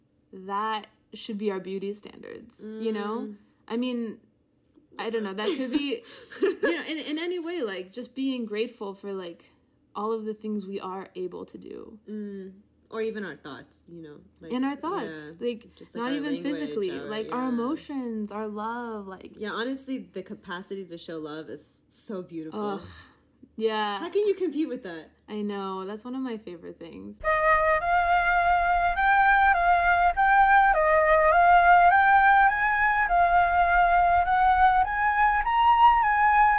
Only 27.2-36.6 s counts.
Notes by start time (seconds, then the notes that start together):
27.23 D#5
27.80 F5
28.95 G5
29.54 F5
30.16 G5
30.73 D#5
31.32 F5
31.90 G5
32.48 G#5
33.07 F5
34.25 F#5
34.83 G#5
35.44 A#5
36.02 G#5